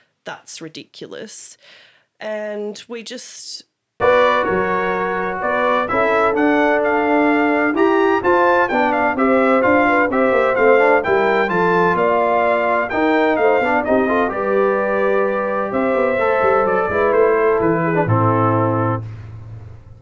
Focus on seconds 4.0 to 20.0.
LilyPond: <<
  \new Staff \with { instrumentName = "trumpet" } { \time 4/4 \tempo 4 = 128 d''4 cis''2 d''4 | e''4 fis''4 f''2 | ais''4 a''4 g''8 f''8 e''4 | f''4 e''4 f''4 g''4 |
a''4 f''2 g''4 | f''4 dis''4 d''2~ | d''4 e''2 d''4 | c''4 b'4 a'2 | }
  \new Staff \with { instrumentName = "horn" } { \time 4/4 b'4 ais'2 b'4 | a'1 | g'4 c''4 d''4 c''4~ | c''8 b'8 c''2 ais'4 |
a'4 d''2 ais'4 | c''8 d''8 g'8 a'8 b'2~ | b'4 c''2~ c''8 b'8~ | b'8 a'4 gis'8 e'2 | }
  \new Staff \with { instrumentName = "trombone" } { \time 4/4 fis'1 | e'4 d'2. | g'4 f'4 d'4 g'4 | f'4 g'4 c'8 d'8 e'4 |
f'2. dis'4~ | dis'8 d'8 dis'8 f'8 g'2~ | g'2 a'4. e'8~ | e'4.~ e'16 d'16 c'2 | }
  \new Staff \with { instrumentName = "tuba" } { \time 4/4 b4 fis2 b4 | cis'4 d'2. | e'4 f'4 b4 c'4 | d'4 c'8 ais8 a4 g4 |
f4 ais2 dis'4 | a8 b8 c'4 g2~ | g4 c'8 b8 a8 g8 fis8 gis8 | a4 e4 a,2 | }
>>